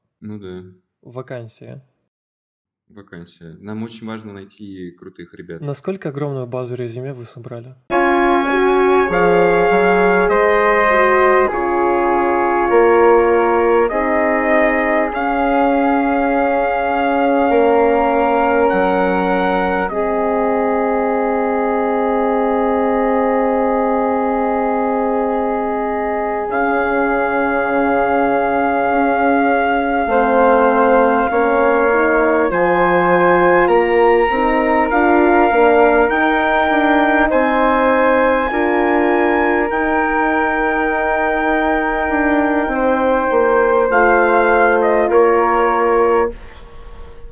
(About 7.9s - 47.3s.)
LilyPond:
<<
  \new Staff \with { instrumentName = "trumpet" } { \time 4/4 \tempo 4 = 50 gis''4 f''4 dis''4 cis''4~ | cis''4 dis''4 f''2~ | f''4 fis''4 dis''2~ | dis''2.~ dis''8 f''8~ |
f''1~ | f''8 gis''4 ais''4 f''4 g''8~ | g''8 gis''2 g''4.~ | g''2 f''8. dis''16 cis''4 | }
  \new Staff \with { instrumentName = "flute" } { \time 4/4 cis''2 c''4 gis'4 | ais'4 gis'2. | ais'2 gis'2~ | gis'1~ |
gis'2~ gis'8 c''4 cis''8~ | cis''8 c''4 ais'2~ ais'8~ | ais'8 c''4 ais'2~ ais'8~ | ais'4 c''2 ais'4 | }
  \new Staff \with { instrumentName = "horn" } { \time 4/4 f'8 fis'8 gis'4. fis'8 f'4~ | f'4 dis'4 cis'2~ | cis'2 c'2~ | c'2.~ c'8 cis'8~ |
cis'2~ cis'8 c'4 cis'8 | dis'8 f'4. dis'8 f'8 d'8 dis'8~ | dis'4. f'4 dis'4.~ | dis'2 f'2 | }
  \new Staff \with { instrumentName = "bassoon" } { \time 4/4 cis'4 f8 fis8 gis4 cis4 | ais4 c'4 cis'2 | ais4 fis4 gis2~ | gis2.~ gis8 cis8~ |
cis4. cis'4 a4 ais8~ | ais8 f4 ais8 c'8 d'8 ais8 dis'8 | d'8 c'4 d'4 dis'4.~ | dis'8 d'8 c'8 ais8 a4 ais4 | }
>>